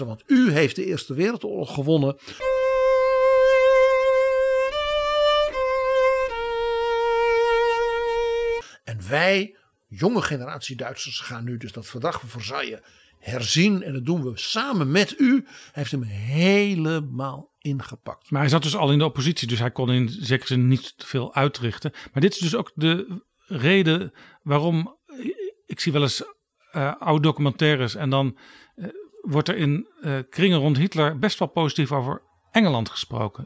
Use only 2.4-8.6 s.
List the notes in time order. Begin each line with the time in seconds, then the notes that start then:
2.40 C5
4.71 D5
5.52 C5
6.29 A#4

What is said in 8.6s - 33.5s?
En wij, jonge generatie Duitsers, gaan nu dus dat verdrag van Versailles herzien. En dat doen we samen met u. Hij heeft hem helemaal ingepakt. Maar hij zat dus al in de oppositie, dus hij kon in zekere zin niet veel uitrichten. Maar dit is dus ook de reden waarom. Ik zie wel eens uh, oude documentaires. En dan uh, wordt er in uh, kringen rond Hitler best wel positief over Engeland gesproken.